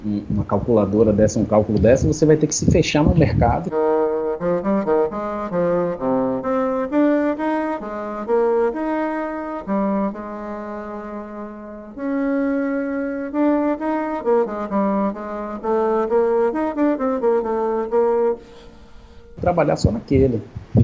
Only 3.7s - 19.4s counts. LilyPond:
\new Staff \with { instrumentName = "bassoon" } { \time 4/4 \tempo 4 = 131 dis4. f8 g8 dis8 gis4 | f4 c4 c'4 d'4 | dis'4 gis4 ais4 dis'4~ | dis'4 g4 gis2~ |
gis2 cis'2~ | cis'4 d'4 dis'4 ais8 gis8 | g4 gis4 a4 ais4 | dis'8 d'8 c'8 ais8 a4 ais4 | }